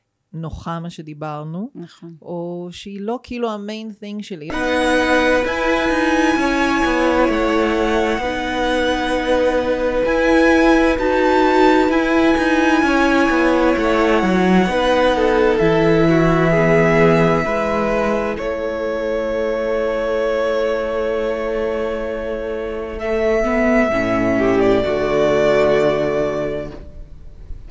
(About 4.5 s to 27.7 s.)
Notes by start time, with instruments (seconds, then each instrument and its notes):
4.50 cello B3, viola D#4, violin B4 F#5
5.44 viola E4, cello E4, violin G#5
5.89 cello D#4
6.35 cello C#4, violin C#5
6.85 cello B3
7.28 cello A3, violin F#5
8.17 cello B3, viola D#4, violin B4
10.04 viola E4, cello E4, violin G#5
10.98 cello D#4, viola F#4, violin A5
11.89 cello E4, viola E4, violin G#5
12.37 cello D#4
12.82 cello C#4, violin C#5
13.29 cello B3
13.76 cello A3, violin F#5
14.22 cello F#3
14.66 cello B3, viola D#4, violin B4
15.15 violin A4
15.57 cello E3, viola E4, violin E5
16.09 violin F#4
16.51 viola B3, violin G#4
17.44 cello G#3, viola E4, violin B4
18.36 cello A3, violin A4 C#5
22.98 viola A3, violin E5
23.44 viola B3
23.90 cello A2, viola C#4
24.38 violin G4
24.60 violin D5
24.83 cello D3, viola A3, violin F#4